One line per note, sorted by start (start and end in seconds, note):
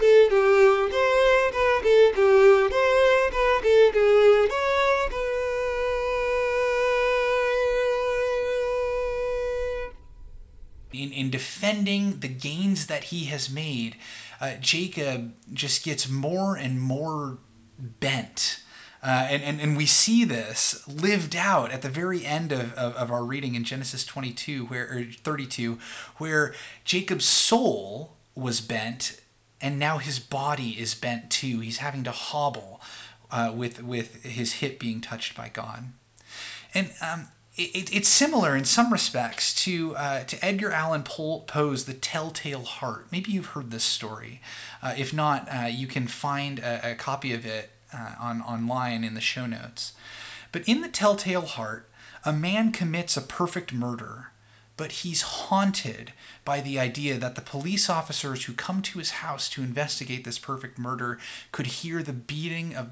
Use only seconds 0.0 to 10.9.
0.00 0.29 A4
0.29 0.89 G4
0.91 1.51 C5
1.52 1.82 B4
1.83 2.13 A4
2.15 2.71 G4
2.71 3.31 C5
3.32 3.62 B4
3.63 3.93 A4
3.93 4.49 G#4
4.49 5.09 C#5
5.11 9.91 B4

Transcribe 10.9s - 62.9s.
in, in defending the gains that he has made, uh, Jacob just gets more and more bent. Uh, and, and, and we see this lived out at the very end of, of, of, our reading in Genesis 22, where, or 32, where Jacob's soul was bent and now his body is bent too. He's having to hobble uh, with, with his hip being touched by God. And um, it, it's similar in some respects to uh, to Edgar Allan Poe's The Telltale Heart. Maybe you've heard this story. Uh, if not, uh, you can find a, a copy of it uh, on online in the show notes. But in The Telltale Heart, a man commits a perfect murder, but he's haunted by the idea that the police officers who come to his house to investigate this perfect murder could hear the beating of